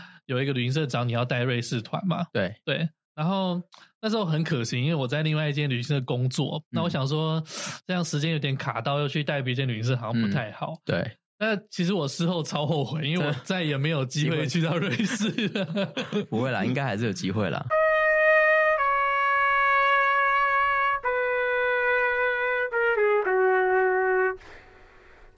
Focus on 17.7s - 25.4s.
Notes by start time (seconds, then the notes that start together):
17.70 D#5
18.78 C#5
21.03 B4
22.72 A#4
22.96 G#4
23.26 F#4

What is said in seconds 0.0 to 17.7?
有一个旅行社找你要带瑞士团嘛？对对。然后那时候很可惜，因为我在另外一间旅行社工作，嗯、那我想说这样时间有点卡到，要去带别间旅行社好像不太好。嗯、对，那其实我事后超后悔，因为我 再也没有机会去到瑞士了。不会啦，应该还是有机会啦。